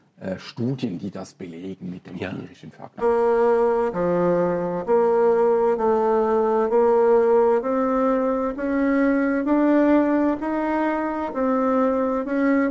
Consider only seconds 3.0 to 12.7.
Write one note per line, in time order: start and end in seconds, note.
3.00 3.92 A#3
3.92 4.85 F3
4.85 5.77 A#3
5.77 6.69 A3
6.69 7.62 A#3
7.62 8.54 C4
8.56 9.44 C#4
9.44 10.36 D4
10.40 11.32 D#4
11.33 12.25 C4
12.25 12.70 C#4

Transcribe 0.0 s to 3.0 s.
äh, Studien, die das belegen mit empirischen ja. Fakten.